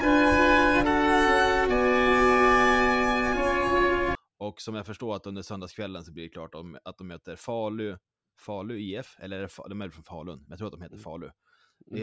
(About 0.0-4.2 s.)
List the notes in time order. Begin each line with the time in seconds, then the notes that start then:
0.00 D4 F4 B4 G#5
0.84 F#4 A4 F#5
1.26 C#4
1.67 B3 D5 G#5
3.33 C#4 F4 C#5